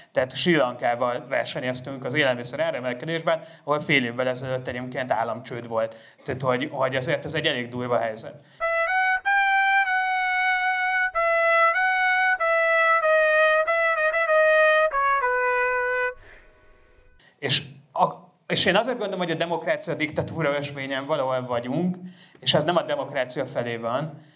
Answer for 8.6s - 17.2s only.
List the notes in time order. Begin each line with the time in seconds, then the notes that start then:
8.60 E5
8.87 F#5
9.24 G5
9.85 F#5
11.14 E5
11.73 F#5
12.39 E5
13.01 D#5
13.66 E5
13.96 D#5
14.12 E5
14.27 D#5
14.91 C#5
15.21 B4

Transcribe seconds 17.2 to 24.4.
És a, és én azért gondolom, hogy a demokrácia a diktatúra ösvényen valahol vagyunk, és ez nem a demokrácia felé van,